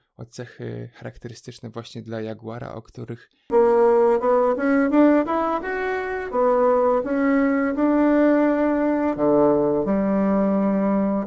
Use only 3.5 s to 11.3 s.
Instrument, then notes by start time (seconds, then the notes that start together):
bassoon
3.50 A#3
4.19 B3
4.56 C#4
4.90 D4
5.26 E4
5.61 F#4
6.31 B3
7.04 C#4
7.74 D4
9.16 D3
9.85 G3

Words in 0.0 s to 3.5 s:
o cechy charakterystyczne właśnie dla Jaguara, o których